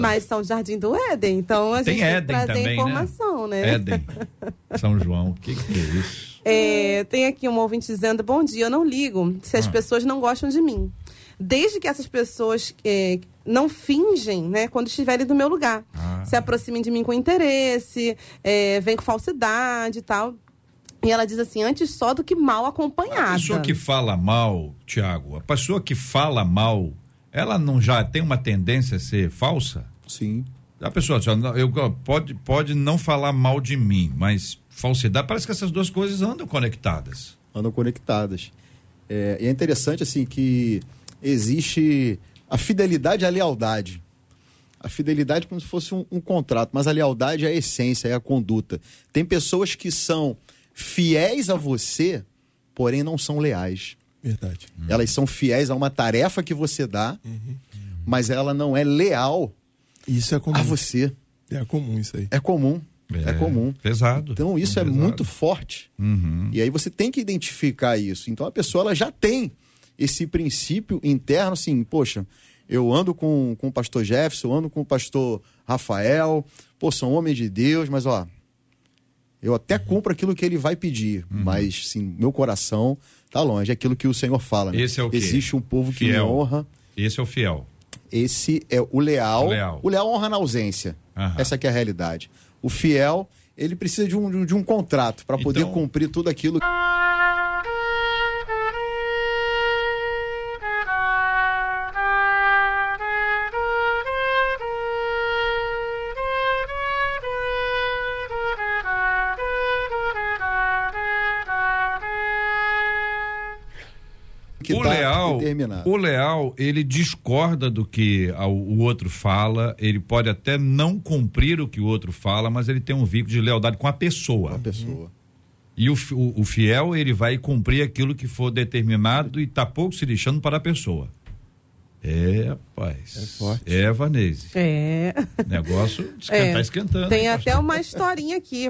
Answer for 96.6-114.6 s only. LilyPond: \new Staff \with { instrumentName = "oboe" } { \time 4/4 \tempo 4 = 113 f'2 ais'4. a'8 | ais'2.~ ais'8 gis'8 | fis'2 g'2 | gis'4 ais'4 c''4 ais'4~ |
ais'2 c''4 cis''4 | b'2 ais'8 gis'8 fis'4 | b'4 ais'8 gis'8 fis'4 gis'4 | fis'4 gis'2. | }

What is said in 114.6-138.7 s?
que está determinado. o leal, ele discorda do que a- o outro fala, ele pode até não cumprir o que o outro fala, mas ele tem um vínculo de lealdade com a pessoa. A pessoa. E o, o, o fiel, ele vai cumprir aquilo que for determinado e tá pouco se lixando para a pessoa. É, rapaz. É forte. É, Vanese. É. Negócio esquenta- É. esquentando. Tem hein, até pastor? uma historinha aqui.